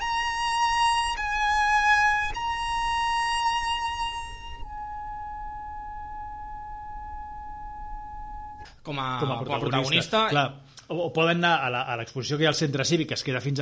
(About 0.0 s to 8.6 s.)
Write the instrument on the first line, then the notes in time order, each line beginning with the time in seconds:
violin
0.00 A#5
1.16 G#5
2.34 A#5
4.62 G#5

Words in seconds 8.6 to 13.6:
com a, com a protagonista. Clar, o, poden anar a l'exposició que hi ha al centre cívic, que es queda fins